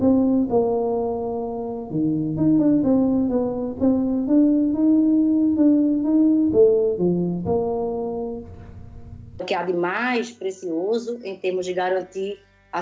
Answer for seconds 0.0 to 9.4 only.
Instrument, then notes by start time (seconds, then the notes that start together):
tuba
0.00 C4
0.49 A#3
1.90 D#3
2.36 D#4
2.59 D4
2.83 C4
3.29 B3
3.80 C4
4.27 D4
4.73 D#4
5.56 D4
6.03 D#4
6.52 A3
6.97 F3
7.45 A#3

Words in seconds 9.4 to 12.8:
o que há de mais precioso em termos de garantir a